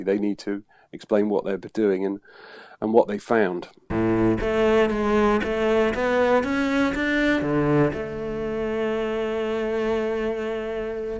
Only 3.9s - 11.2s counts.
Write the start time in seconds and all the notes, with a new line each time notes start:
3.90 A2
4.40 A3
4.90 G#3
5.43 A3
5.94 B3
6.43 C#4
6.94 D4
7.41 D3
7.93 A3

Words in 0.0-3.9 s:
they need to explain what they're doing and and what they found.